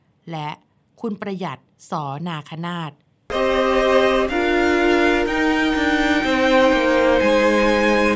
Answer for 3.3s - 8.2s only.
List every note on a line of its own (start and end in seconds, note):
3.30 4.29 C4
3.30 4.30 G4
3.30 4.27 C5
3.30 4.27 D#5
4.28 5.26 D4
4.28 5.28 F4
4.28 6.24 A#4
4.28 5.25 F5
5.26 5.74 D#4
5.26 8.15 D#4
5.26 7.19 G5
5.75 6.23 D4
6.24 6.72 C4
6.24 8.15 C5
6.72 7.20 A#3
7.19 8.15 G#3
7.19 8.15 G#5